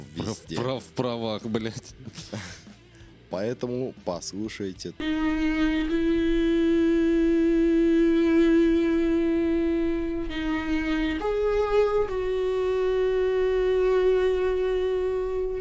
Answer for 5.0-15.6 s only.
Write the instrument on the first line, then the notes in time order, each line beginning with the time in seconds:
viola
5.00 D#4
5.89 E4
10.29 D#4
11.20 G#4
12.08 F#4